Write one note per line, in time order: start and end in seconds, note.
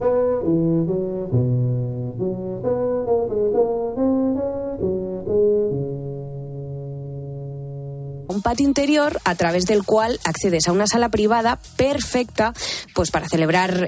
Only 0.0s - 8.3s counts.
0.00 0.43 B3
0.43 0.87 E3
0.87 1.30 F#3
1.31 2.18 B2
2.18 2.62 F#3
2.63 3.06 B3
3.06 3.28 A#3
3.29 3.51 G#3
3.53 3.95 A#3
3.95 4.35 C4
4.35 4.79 C#4
4.81 5.25 F#3
5.27 5.70 G#3
5.70 8.30 C#3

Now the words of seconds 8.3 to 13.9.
un patio interior a través del cual accedes a una sala privada perfecta pues para celebrar